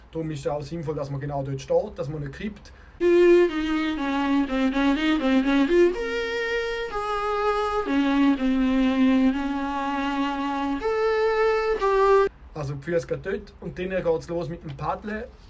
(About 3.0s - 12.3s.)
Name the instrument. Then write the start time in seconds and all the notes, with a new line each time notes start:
viola
3.00 F4
3.49 D#4
3.97 C#4
4.48 C4
4.72 C#4
4.96 D#4
5.19 C4
5.43 C#4
5.68 F4
5.94 A#4
6.90 G#4
7.86 C#4
8.38 C4
9.33 C#4
10.80 A4
11.80 G4